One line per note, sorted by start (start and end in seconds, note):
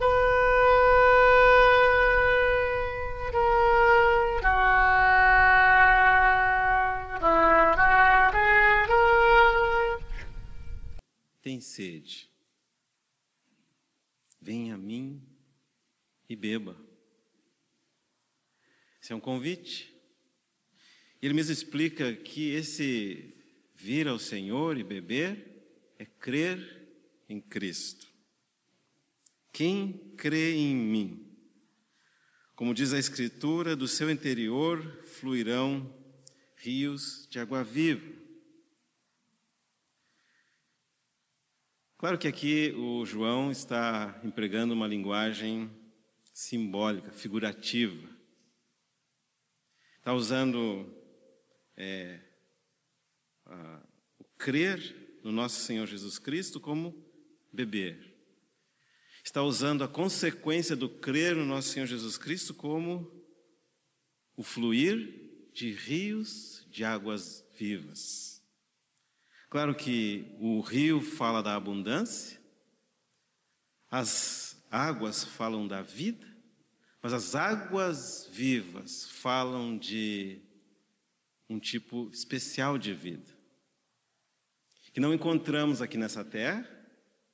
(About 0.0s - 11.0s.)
0.00 3.32 B4
3.32 4.41 A#4
4.41 7.19 F#4
7.21 7.76 E4
7.76 8.32 F#4
8.32 8.88 G#4
8.88 9.99 A#4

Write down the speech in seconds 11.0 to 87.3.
tem sede, venha a mim e beba. Esse é um convite. Ele mesmo explica que esse vir ao Senhor e beber é crer em Cristo. Quem crê em mim? Como diz a Escritura, do seu interior fluirão rios de água viva. Claro que aqui o João está empregando uma linguagem simbólica, figurativa. Está usando é, a, o crer no nosso Senhor Jesus Cristo como beber está usando a consequência do crer no nosso Senhor Jesus Cristo como o fluir de rios de águas vivas. Claro que o rio fala da abundância, as águas falam da vida, mas as águas vivas falam de um tipo especial de vida, que não encontramos aqui nessa terra,